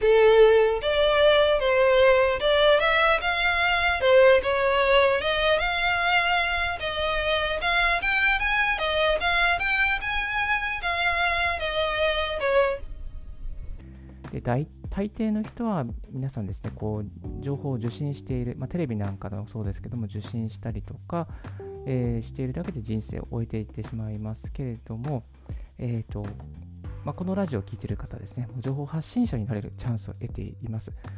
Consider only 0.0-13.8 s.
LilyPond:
\new Staff \with { instrumentName = "violin" } { \time 4/4 \tempo 4 = 150 a'2 d''2 | c''2 d''4 e''4 | f''2 c''4 cis''4~ | cis''4 dis''4 f''2~ |
f''4 dis''2 f''4 | g''4 gis''4 dis''4 f''4 | g''4 gis''2 f''4~ | f''4 dis''2 cis''4 | }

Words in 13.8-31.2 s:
で大抵の人は皆さんですね、こう情報を受信している、まあ、テレビなんかでもそうですけども、受信したりとか、えー、しているだけで人生を終えていってしまいますけれども、えーとまあ、このラジオを聴いている方ですね、情報発信者になれるチャンスを得ています。